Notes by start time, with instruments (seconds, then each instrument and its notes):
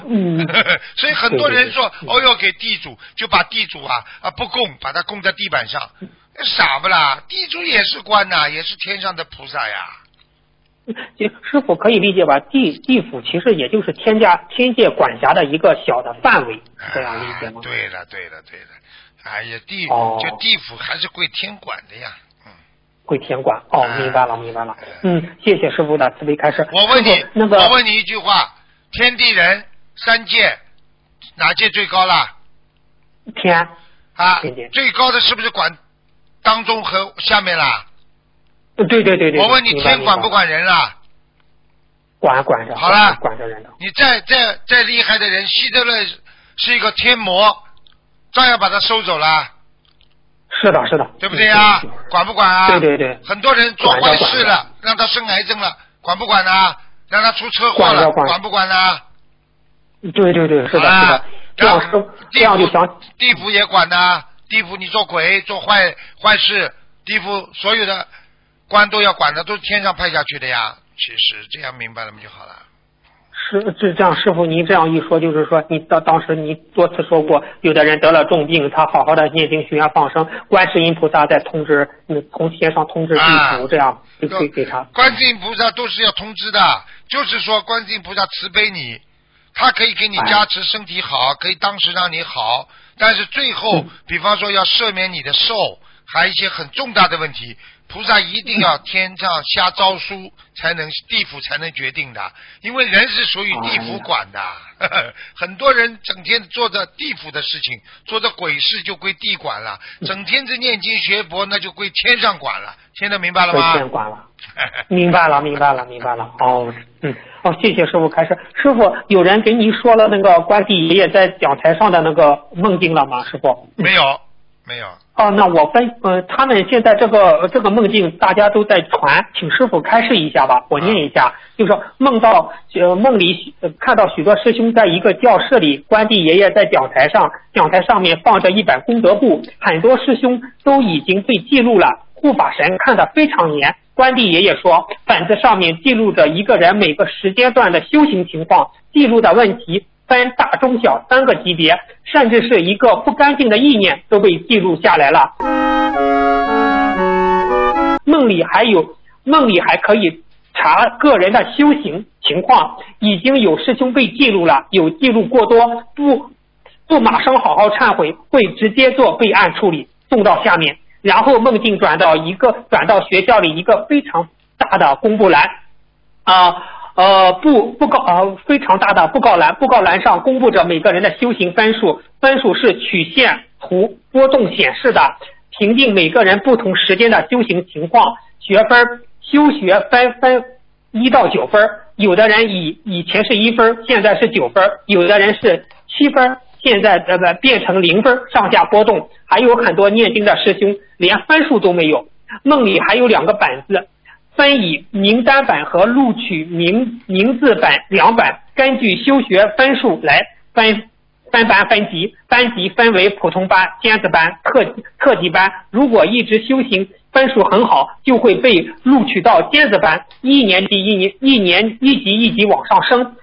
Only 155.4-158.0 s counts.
155.40 bassoon C4, clarinet D#4, oboe D#5, flute G#5
155.91 bassoon C#4, clarinet G#4, oboe C#5, flute F5
156.44 bassoon A3, clarinet C#4, flute F#5
156.69 bassoon G#3
156.94 bassoon F#3, clarinet F#4, flute A5
157.46 bassoon B3, oboe D5, flute G#5
157.72 bassoon C#4, clarinet E4, oboe E5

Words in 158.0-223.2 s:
梦里还有，梦里还可以查个人的修行情况，已经有师兄被记录了，有记录过多不不马上好好忏悔，会直接做备案处理，送到下面。然后梦境转到一个转到学校里一个非常大的公布栏，啊呃布布告呃非常大的布告栏，布告栏上公布着每个人的修行分数，分数是曲线图波动显示的，评定每个人不同时间的修行情况，学分修学分分一到九分，有的人以以前是一分，现在是九分，有的人是七分。现在这个变成零分，上下波动，还有很多念经的师兄连分数都没有。梦里还有两个本子，分以名单本和录取名名字本两本，根据修学分数来分分班分级，班级分为普通班、尖子班、特特级班。如果一直修行分数很好，就会被录取到尖子班，一年级一年一年一级一级往上升。